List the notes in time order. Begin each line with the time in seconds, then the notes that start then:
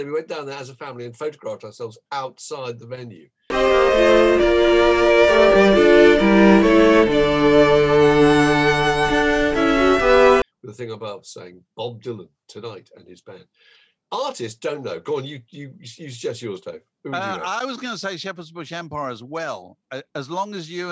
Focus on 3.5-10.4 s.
3.50 C4 G4 C5 D#5
3.70 A#3
3.91 A3 F4
4.38 A#3 A#4 D5
5.27 A3 G4
5.54 G3
5.72 D4 F4 A4
6.18 G3 E4 A#4
6.62 A3 A4 C#5
7.07 D3 D4 D5
7.99 F#5
9.09 D4
9.54 C#4 E4 E5
9.76 F#4
9.99 B3 G4 B4